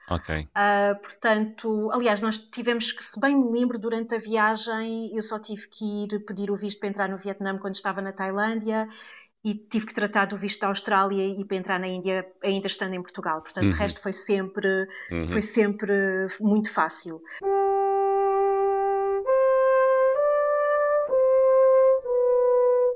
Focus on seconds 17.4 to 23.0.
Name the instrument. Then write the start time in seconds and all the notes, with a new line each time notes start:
horn
17.41 G4
19.25 C5
20.15 D5
21.09 C5
22.04 B4